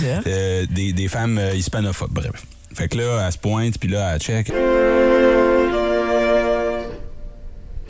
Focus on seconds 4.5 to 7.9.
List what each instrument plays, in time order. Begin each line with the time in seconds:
4.50 cello A3, viola C4, violin F4 C5
5.71 cello A#3, viola A#3, violin D5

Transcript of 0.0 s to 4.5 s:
euh, des, des femmes euh, hispanophobes. Bref. Fait que là, elle se pointe, puis là, elle check.